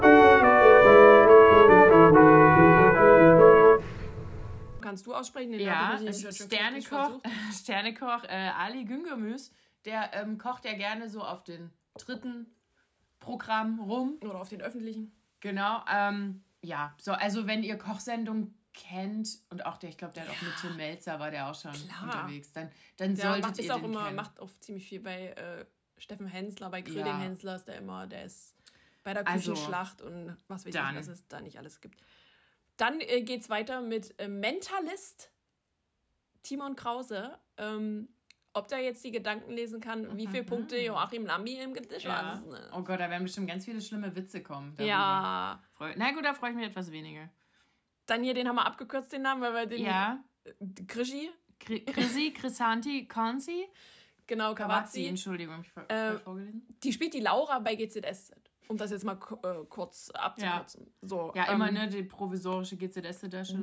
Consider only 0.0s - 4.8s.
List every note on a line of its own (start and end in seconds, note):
0.00 0.21 D4
0.00 0.84 F#4
0.00 0.42 A4
0.00 0.43 F#5
0.21 0.40 C#4
0.40 0.61 B3
0.40 1.25 B4
0.40 1.27 D5
0.61 0.82 A3
0.83 1.23 G#3
0.83 1.67 E4
1.23 1.45 A3
1.23 2.52 A4
1.23 1.69 C#5
1.51 1.68 G#3
1.67 1.90 F#3
1.67 1.88 D4
1.67 1.90 D5
1.89 2.08 E3
1.89 2.10 E4
1.89 2.12 C#5
2.08 2.51 D#3
2.08 2.94 F#4
2.15 3.38 B4
2.55 2.76 E3
2.55 2.76 G#4
2.76 2.98 F#3
2.76 2.97 A4
2.94 3.17 G#3
2.94 3.79 E4
2.94 3.59 B4
3.17 3.36 E3
3.36 3.79 A3
3.36 3.80 C#5
3.59 3.80 A4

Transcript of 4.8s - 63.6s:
kannst du aussprechen. Den Ja, wirklich Sternekoch. Sternekoch äh, Ali Güngermüs, der ähm, kocht ja gerne so auf den dritten Programm rum. Oder auf den öffentlichen. Genau. Ähm, ja, so, also wenn ihr Kochsendung kennt und auch der, ich glaube, der hat auch mit Tim Melzer war der auch schon Klar. unterwegs, dann, dann Der solltet macht, ihr ist auch immer, kennen. macht auch ziemlich viel bei äh, Steffen Hensler, bei Grill Ja. den Hensler ist der immer, der ist bei der Also, Küchenschlacht und was weiß ich, was es da nicht alles gibt. Dann äh, geht's weiter mit äh, Mentalist Timon Krause. Ähm, ob der jetzt die Gedanken lesen kann, wie viele Punkte Joachim Lambi im Gedicht Mhm. ja. ist, Oh Gott, da werden bestimmt ganz viele schlimme Witze kommen. darüber. Ja, Freu- Na gut, da freue ich mich etwas weniger. dann hier, den haben wir abgekürzt, den Namen, weil wir den Ja, Krischi, Kri- Chrissy, Chrisanti, Konzi, genau, Kawazzi, Kawazzi, Entschuldigung, hab ich ver Äh, vorgelesen. die spielt die Laura bei GZSZ. Um das jetzt mal äh, kurz abzukürzen. So, Ja, immer ähm, ne, die provisorische GZS-Darstellerin.